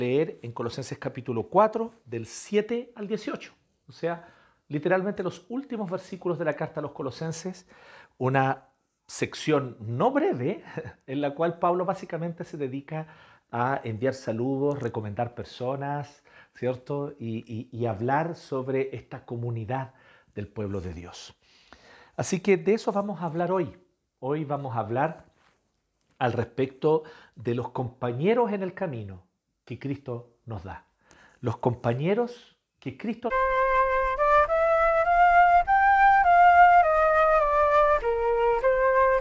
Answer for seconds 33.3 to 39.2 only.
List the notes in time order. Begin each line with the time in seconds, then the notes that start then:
33.30 C5
34.17 D5
34.47 E5
35.04 F5
35.66 G5
36.24 F5
36.82 D#5
37.40 D5
38.02 A#4
38.62 C5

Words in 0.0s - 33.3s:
leer en Colosenses capítulo 4, del 7 al 18. O sea, literalmente los últimos versículos de la carta a los colosenses, una sección no breve, en la cual Pablo básicamente se dedica a enviar saludos, recomendar personas, ¿cierto? Y, hablar sobre esta comunidad del pueblo de Dios. Así que de eso vamos a hablar hoy. Hoy vamos a hablar al respecto de los compañeros en el camino que Cristo nos da. Los compañeros que Cristo